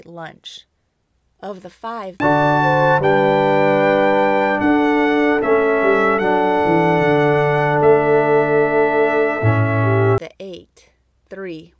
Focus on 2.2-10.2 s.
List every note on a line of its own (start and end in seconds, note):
2.20 2.99 D3
2.20 3.01 F#4
2.20 2.60 D5
2.20 3.00 A5
2.62 3.00 C5
2.99 4.59 G3
2.99 5.41 D4
2.99 4.60 B4
2.99 4.60 G5
4.60 5.40 D4
4.60 9.81 A4
4.60 5.40 F#5
5.41 5.82 A3
5.41 6.21 C#4
5.41 6.19 E5
5.82 6.19 G3
6.19 6.59 F#3
6.19 9.41 D4
6.19 7.78 F#5
6.65 7.00 E3
7.00 7.80 D3
7.80 9.40 A3
7.80 10.18 E5
9.42 10.18 A2
9.42 10.18 C#4
9.82 10.18 G4